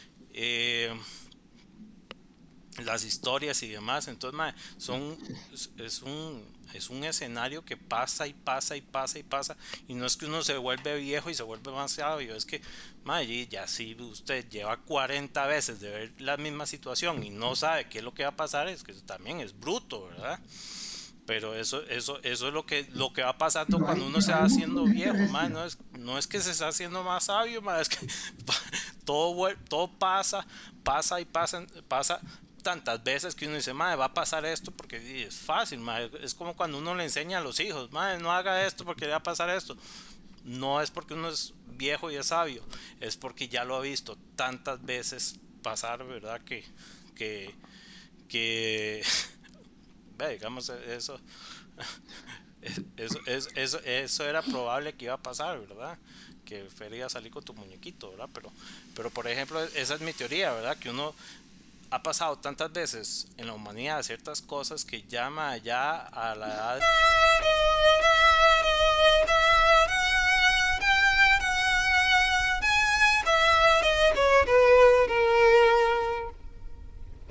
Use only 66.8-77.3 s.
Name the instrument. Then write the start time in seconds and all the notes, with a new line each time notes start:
violin
66.80 E5
67.42 D#5
68.01 E5
68.62 D#5
69.27 E5
69.88 F#5
70.80 G5
71.39 F#5
72.61 G#5
73.25 E5
73.82 D#5
74.15 C#5
74.46 B4
75.07 A#4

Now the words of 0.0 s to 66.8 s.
Eh, las historias y demás. Entonces, son, es, un, es un escenario que pasa y pasa y pasa y pasa. Y no es que uno se vuelve viejo y se vuelve más sabio, es que, madre, ya si usted lleva 40 veces de ver la misma situación y no sabe qué es lo que va a pasar, es que también es bruto, ¿verdad? Pero eso, eso, eso es lo que, lo que va pasando cuando uno se va haciendo viejo, no es, no es que se está haciendo más sabio, es que todo, todo pasa, pasa y pasa, pasa tantas veces que uno dice, madre, va a pasar esto porque es fácil, madre. es como cuando uno le enseña a los hijos, madre, no haga esto porque va a pasar esto. No es porque uno es viejo y es sabio, es porque ya lo ha visto tantas veces pasar, ¿verdad? Que, que, ve, digamos, eso, eso, eso, eso, era probable que iba a pasar, ¿verdad? que Fer iba a salir con tu muñequito, ¿verdad? Pero, pero por ejemplo, esa es mi teoría, ¿verdad? Que uno ha pasado tantas veces en la humanidad ciertas cosas que llama ya a la edad